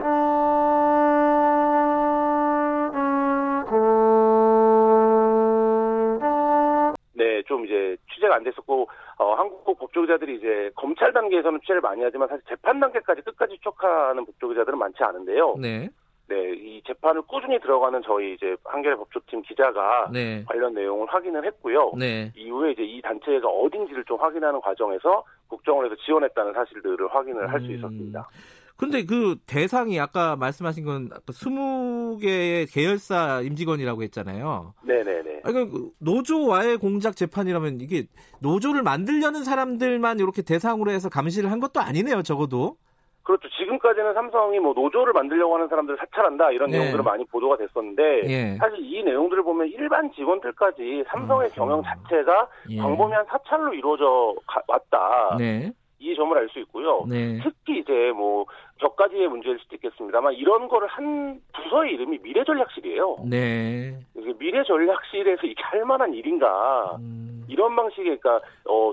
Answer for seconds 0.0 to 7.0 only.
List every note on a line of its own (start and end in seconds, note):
0.00 2.92 D4
2.92 3.65 C#4
3.69 6.20 A3
6.20 6.93 D4